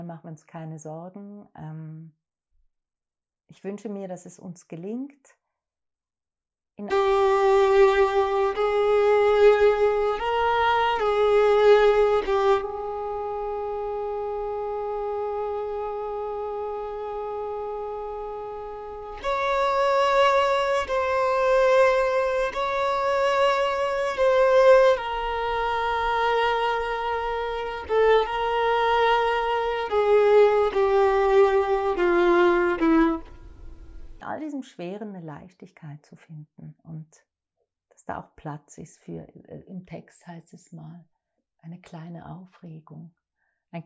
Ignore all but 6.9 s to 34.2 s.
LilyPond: \new Staff \with { instrumentName = "violin" } { \time 4/4 \tempo 4 = 73 g'2 gis'2 | ais'4 gis'4. g'8 gis'4~ | gis'1~ | gis'2. cis''4~ |
cis''4 c''2 cis''4~ | cis''4 c''4 ais'2~ | ais'4. a'8 ais'2 | gis'4 g'4. f'4 e'8 | }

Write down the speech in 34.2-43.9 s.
all diesem Schweren eine Leichtigkeit zu finden und dass da auch Platz ist für, äh, im Text heißt es mal, eine kleine Aufregung, ein